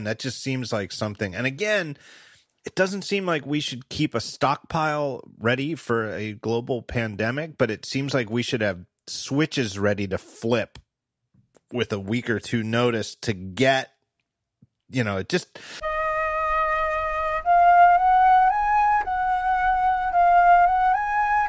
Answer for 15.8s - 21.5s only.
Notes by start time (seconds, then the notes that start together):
15.81 D#5
17.44 F5
17.97 F#5
18.49 G#5
19.04 F#5
20.12 F5
20.66 F#5
20.93 G#5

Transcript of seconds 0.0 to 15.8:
that just seems like something. And again, it doesn't seem like we should keep a stockpile ready for a global pandemic, but it seems like we should have switches ready to flip with a week or two notice to get you know, it just